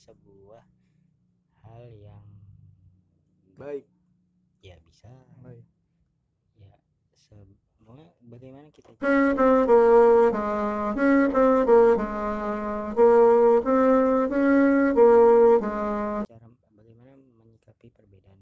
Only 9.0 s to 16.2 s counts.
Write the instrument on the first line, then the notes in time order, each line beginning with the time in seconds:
bassoon
9.01 C#4
9.36 C4
9.66 A#3
10.31 G#3
10.95 C#4
11.33 C4
11.66 A#3
11.96 G#3
12.95 A#3
13.64 C4
14.29 C#4
14.95 A#3
15.60 G#3